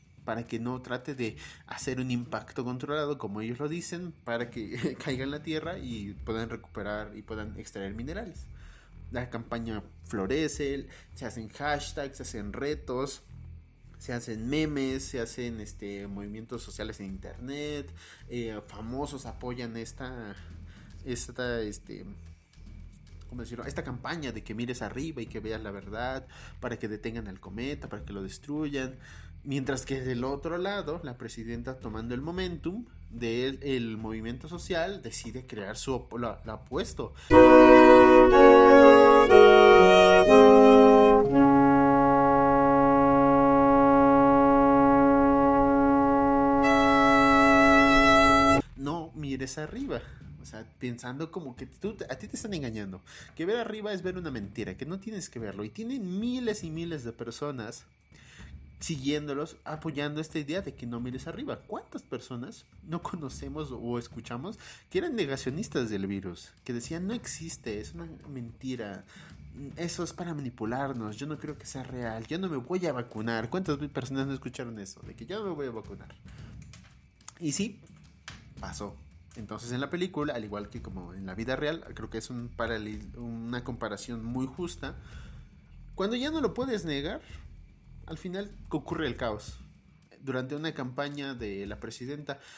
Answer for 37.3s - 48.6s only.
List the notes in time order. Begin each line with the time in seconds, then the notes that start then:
37.30 B3 D#4 F#4 B4
38.29 A#3 C#4 C#5
38.78 G#4
39.26 G#3 F#4 A#4 D#5
39.76 F#3
40.24 G#3 C4 G#4
41.22 C#3 C#4 F5
46.63 E5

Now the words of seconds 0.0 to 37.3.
para que no trate de hacer un impacto controlado como ellos lo dicen, para que caiga en la tierra y puedan recuperar y puedan extraer minerales. La campaña florece, se hacen hashtags, se hacen retos, se hacen memes, se hacen este, movimientos sociales en internet, eh, famosos apoyan esta, esta, este, ¿cómo decirlo? Esta campaña de que mires arriba y que veas la verdad, para que detengan al cometa, para que lo destruyan. Mientras que del otro lado, la presidenta tomando el momentum del movimiento social decide crear su opuesto.